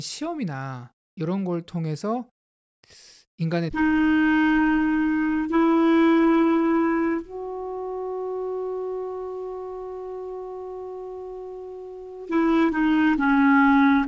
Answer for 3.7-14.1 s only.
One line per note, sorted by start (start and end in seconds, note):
3.73 5.49 D#4
5.49 7.21 E4
7.21 12.29 F#4
12.29 12.71 E4
12.71 13.15 D#4
13.17 14.05 C#4